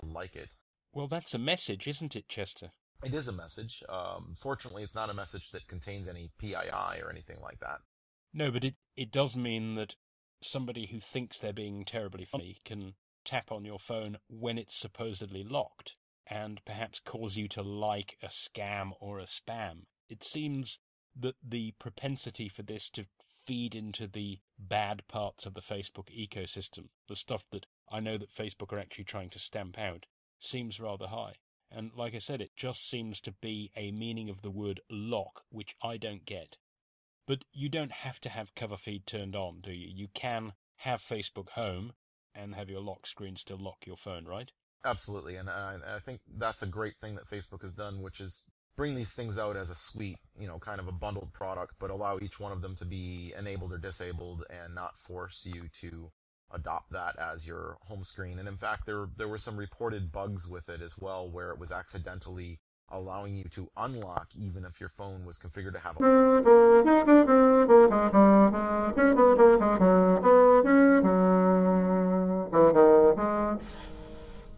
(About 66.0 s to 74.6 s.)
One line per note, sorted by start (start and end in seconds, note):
66.00 66.42 C4
66.44 66.84 A#3
66.84 67.05 D#4
67.06 67.26 D4
67.26 67.67 C4
67.67 67.88 A#3
67.89 68.10 G#3
68.12 68.51 G3
68.51 68.93 G#3
68.96 69.15 C#4
69.15 69.36 B3
69.37 69.58 A#3
69.59 69.78 G#3
69.78 70.20 F#3
70.22 70.63 B3
70.63 71.02 C#4
71.02 72.49 F#3
72.51 72.72 E3
72.72 73.14 D#3
73.16 73.58 G#3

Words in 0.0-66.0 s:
like it. Well, that's a message, isn't it, Chester? It is a message. Um, fortunately, it's not a message that contains any PII or anything like that. No, but it, it does mean that somebody who thinks they're being terribly funny can tap on your phone when it's supposedly locked and perhaps cause you to like a scam or a spam. It seems that the propensity for this to feed into the bad parts of the Facebook ecosystem, the stuff that I know that Facebook are actually trying to stamp out, seems rather high. And like I said, it just seems to be a meaning of the word lock, which I don't get. But you don't have to have cover feed turned on, do you? You can have Facebook Home and have your lock screen still lock your phone, right? Absolutely. And I, I think that's a great thing that Facebook has done, which is bring these things out as a suite, you know, kind of a bundled product, but allow each one of them to be enabled or disabled and not force you to adopt that as your home screen. And in fact, there there were some reported bugs with it as well, where it was accidentally allowing you to unlock even if your phone was configured to have a